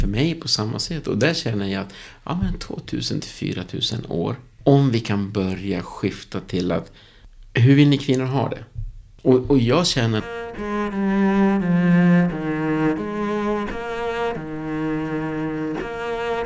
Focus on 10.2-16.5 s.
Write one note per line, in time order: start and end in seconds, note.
10.20 10.53 A#3
10.57 10.91 G#3
10.91 11.60 G3
11.60 12.30 F3
12.31 12.97 D#3
12.97 13.66 G#3
13.71 14.35 A#3
14.35 15.75 D#3
15.80 16.46 A#3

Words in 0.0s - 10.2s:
för mig är på samma sätt och där känner jag att ja, men 2000 till 4000 år om vi kan börja skifta till att hur vill ni kvinnor ha det? Och, och jag känner